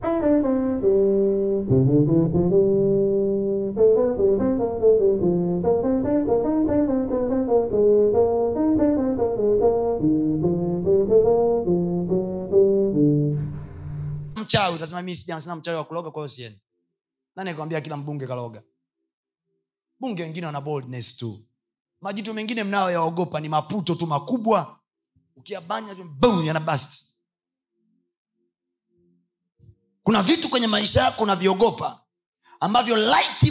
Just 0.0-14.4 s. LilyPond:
\new Staff \with { instrumentName = "tuba" } { \time 4/4 \tempo 4 = 144 e'8 d'8 c'4 g2 | c8 d8 e8 f8 g2~ | g4 a8 b8 g8 c'8 ais8 a8 | g8 f4 ais8 c'8 d'8 ais8 dis'8 |
d'8 c'8 b8 c'8 ais8 gis4 ais8~ | ais8 dis'8 d'8 c'8 ais8 gis8 ais4 | dis4 f4 g8 a8 ais4 | f4 fis4 g4 d4 | }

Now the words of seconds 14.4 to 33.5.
mchawi. Utasema mi sina mchawi wa kuloga kwa hiyo siendi. Nani akwambia kila mbunge kaloga? Bunge wengine wana boldness tu. Majitu mengine mnayoyaogopa ni maputo tu makubwa. Ukiyabanya tu boom, yana bust. Kuna vitu kwenye maisha yako unavyogopa ambavyo laiti